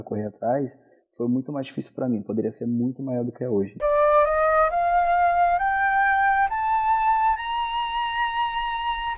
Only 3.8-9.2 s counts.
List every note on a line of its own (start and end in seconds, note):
3.80 4.25 D5
4.25 4.70 D#5
4.70 5.58 F5
5.58 6.48 G5
6.49 7.36 A5
7.36 9.15 A#5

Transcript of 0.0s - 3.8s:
correr atrás, foi muito mais difícil para mim, poderia ser muito maior do que é hoje.